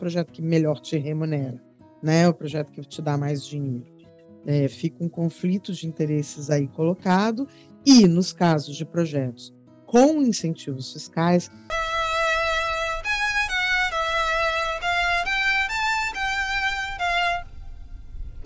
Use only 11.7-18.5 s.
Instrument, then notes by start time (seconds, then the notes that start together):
violin
11.70 E5
13.04 G#5
13.48 F#5
13.91 E5
14.81 F5
15.25 G5
15.68 A5
16.14 G5
16.98 F5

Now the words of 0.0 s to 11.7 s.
projeto que melhor te remunera, né? O projeto que te dá mais dinheiro. É, fica um conflito de interesses aí colocado e nos casos de projetos com incentivos fiscais